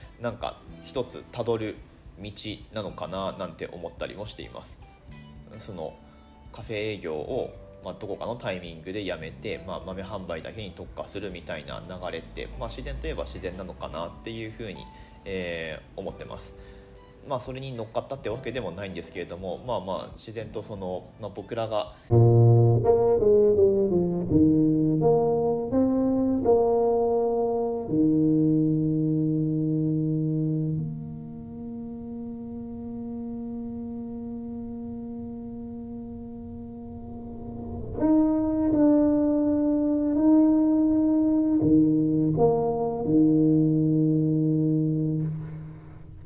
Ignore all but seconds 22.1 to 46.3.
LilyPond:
\new Staff \with { instrumentName = "tuba" } { \time 4/4 \tempo 4 = 83 ais,4 ais8 gis8 g8 f8 dis4 | ais4 c'4 ais2 | dis1 | ais1~ |
ais1~ | ais2 dis'4 d'4~ | d'4 dis'2 dis4 | ais4 dis2. | }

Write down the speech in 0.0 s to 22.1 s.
なんか一つたどる道なのかななんて思ったりもしています。そのカフェ営業をまあ、どこかのタイミングでやめて、まあ、豆販売だけに特化するみたいな流れって、まあ、自然といえば自然なのかなっていうふうに、えー、思ってます。まあ、それに乗っかったってわけでもないんですけれども、まあまあ自然とその、まあ、僕らが